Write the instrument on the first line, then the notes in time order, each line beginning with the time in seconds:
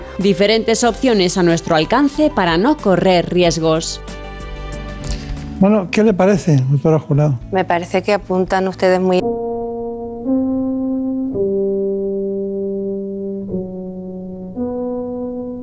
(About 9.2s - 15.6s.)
tuba
9.20 A#3
10.24 C4
11.33 G3
13.51 F#3
14.55 B3